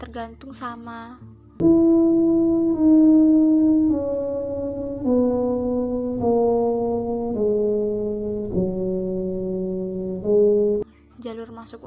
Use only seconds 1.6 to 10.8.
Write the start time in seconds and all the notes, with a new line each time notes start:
1.60 E4
2.74 D#4
3.90 C#4
5.04 B3
6.20 A#3
7.34 G#3
8.54 F#3
10.23 G#3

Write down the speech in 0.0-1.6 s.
tergantung sama